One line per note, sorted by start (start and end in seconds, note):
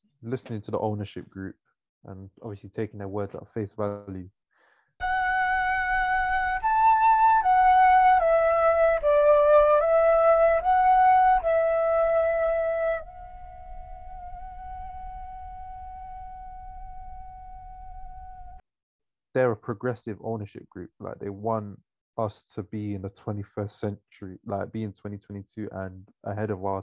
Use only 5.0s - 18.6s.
5.00 6.60 F#5
6.62 7.42 A5
7.42 8.19 F#5
8.19 8.99 E5
9.01 9.80 D5
9.80 10.60 E5
10.61 11.41 F#5
11.41 13.00 E5
13.00 18.60 F#5